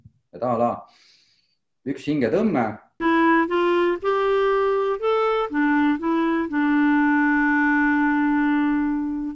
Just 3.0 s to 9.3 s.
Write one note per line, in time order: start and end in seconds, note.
3.00 3.47 E4
3.47 3.97 F4
4.02 4.99 G4
4.99 5.49 A4
5.50 5.99 D4
5.99 6.49 E4
6.49 9.35 D4